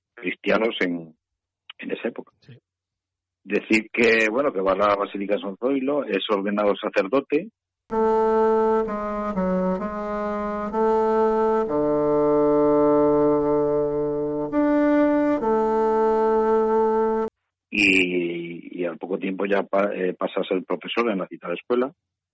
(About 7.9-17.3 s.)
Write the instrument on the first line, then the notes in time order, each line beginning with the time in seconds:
bassoon
7.90 A3
8.86 G#3
9.34 F#3
9.79 G#3
10.71 A3
11.67 D3
14.51 D4
15.40 A3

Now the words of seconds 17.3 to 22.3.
y, al poco tiempo ya eh, pasa a ser profesor en la citada escuela.